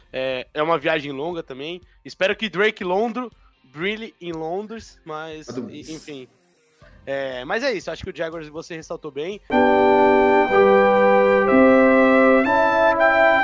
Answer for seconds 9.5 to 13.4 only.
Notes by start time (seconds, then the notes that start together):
9.50 B3 D4 G4 G5
10.48 G3 G4 B4
11.45 C4 C5 E5
12.44 C#4 E4 E5 A5
12.99 G5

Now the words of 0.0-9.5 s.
É, é uma viagem longa também. Espero que Drake Londro brilhe em Londres, mas enfim. É, mas é isso, acho que o Jaguars você ressaltou bem.